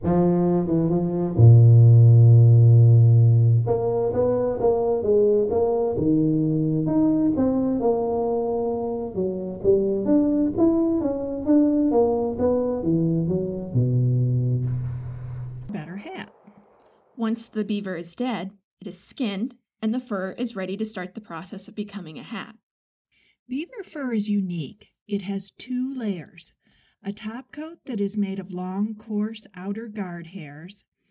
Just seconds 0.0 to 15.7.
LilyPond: \new Staff \with { instrumentName = "tuba" } { \time 4/4 \tempo 4 = 131 f4. e8 f4 ais,4~ | ais,1 | ais4 b4 ais4 gis4 | ais4 dis2 dis'4 |
c'4 ais2. | fis4 g4 d'4 e'4 | cis'4 d'4 ais4 b4 | e4 fis4 b,2 | }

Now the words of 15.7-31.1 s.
better hat. Once the beaver is dead, it is skinned and the fur is ready to start the process of becoming a hat. Beaver fur is unique. It has two layers a top coat that is made of long, coarse outer guard hairs,